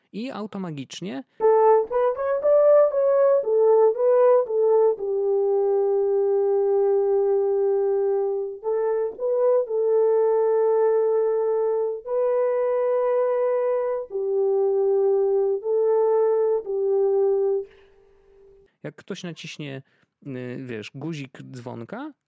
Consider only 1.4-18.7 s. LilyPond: \new Staff \with { instrumentName = "horn" } { \time 4/4 \tempo 4 = 118 a'4 b'8 cis''8 d''4 cis''4 | a'4 b'4 a'4 g'4~ | g'1~ | g'2~ g'16 a'4 b'8.~ |
b'16 a'2.~ a'8.~ | a'4 b'2.~ | b'4 g'2. | a'2 g'2 | }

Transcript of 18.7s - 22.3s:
jak ktoś naciśnie wiesz, guzik dzwonka,